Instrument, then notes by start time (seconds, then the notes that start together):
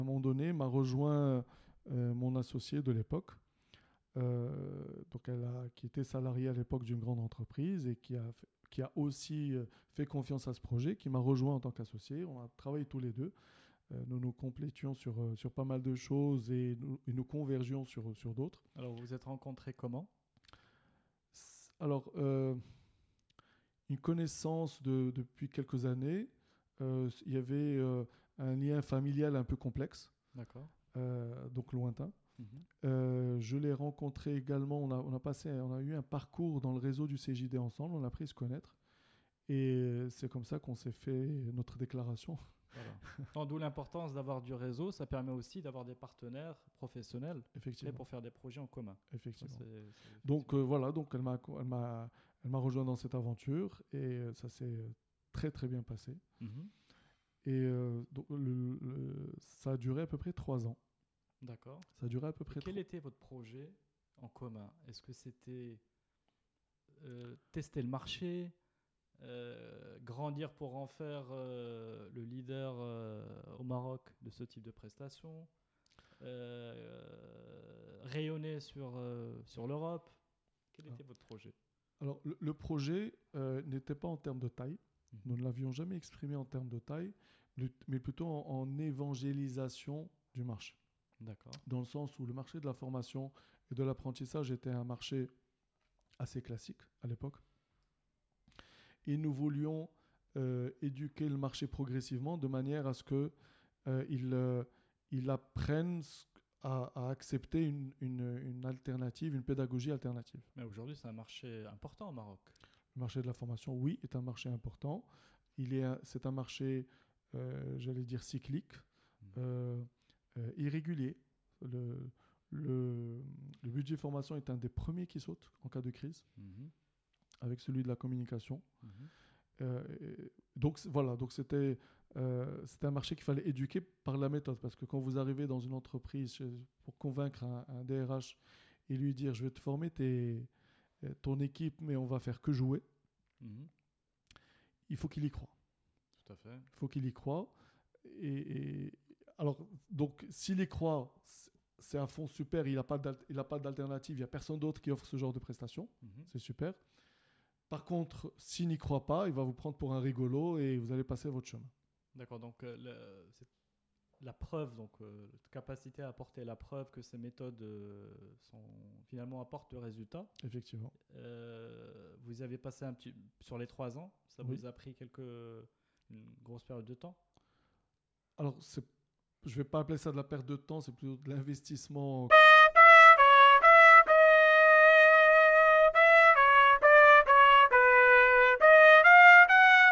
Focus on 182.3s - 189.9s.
trumpet
182.30 D#5
182.75 E5
183.17 C#5
183.62 E5
184.07 D#5
185.93 E5
186.35 C#5
186.82 D5
187.26 C#5
187.71 B4
188.60 D#5
189.03 F5
189.48 F#5